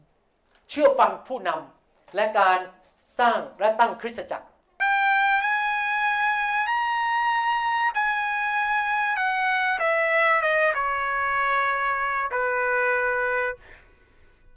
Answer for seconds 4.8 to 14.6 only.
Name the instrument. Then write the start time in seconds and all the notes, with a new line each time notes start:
trumpet
4.80 G5
5.41 G#5
6.67 A#5
7.94 G#5
9.16 F#5
9.79 E5
10.41 D#5
10.74 C#5
12.31 B4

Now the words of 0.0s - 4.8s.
เชื่อฟังผู้นำและการสร้างและตั้งคริสตจักร